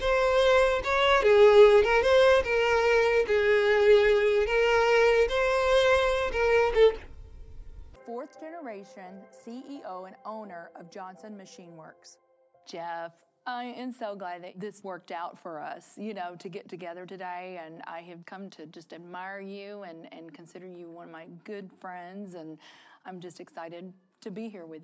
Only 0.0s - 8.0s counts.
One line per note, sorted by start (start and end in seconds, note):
0.00 0.82 C5
0.83 1.22 C#5
1.22 1.83 G#4
1.83 2.02 A#4
2.02 2.43 C5
2.44 3.25 A#4
3.27 4.46 G#4
4.46 5.28 A#4
5.29 6.31 C5
6.32 6.72 A#4
6.74 6.94 A4